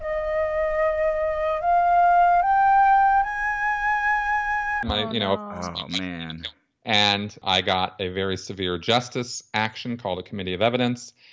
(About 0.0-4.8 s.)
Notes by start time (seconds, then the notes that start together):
0.00 D#5
1.61 F5
2.42 G5
3.23 G#5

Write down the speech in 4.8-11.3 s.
My, Oh, you know, oh, no. Oh man! and I got a very severe justice action called a committee of evidence.